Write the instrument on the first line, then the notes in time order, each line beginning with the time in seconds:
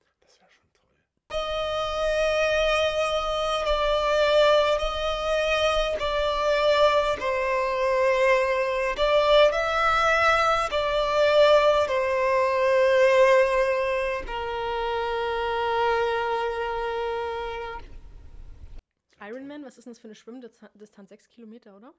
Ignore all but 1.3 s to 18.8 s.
violin
1.30 D#5
3.65 D5
4.78 D#5
5.99 D5
7.19 C5
8.97 D5
9.51 E5
10.70 D5
11.87 C5
14.26 A#4